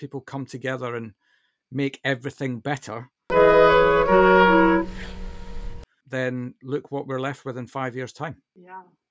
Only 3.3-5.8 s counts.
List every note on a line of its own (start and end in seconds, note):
3.30 4.07 E3
3.30 4.06 G#4
3.30 4.05 B4
3.30 3.68 D#5
3.68 4.81 C#5
4.06 4.83 F#3
4.06 4.45 F#4
4.06 4.81 A#4
4.46 4.84 E4